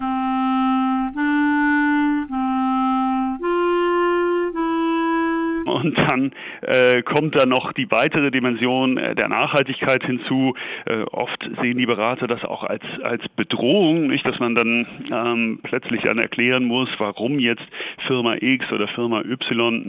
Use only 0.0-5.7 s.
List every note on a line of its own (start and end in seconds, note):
0.00 1.13 C4
1.13 2.26 D4
2.28 3.39 C4
3.39 4.52 F4
4.52 5.65 E4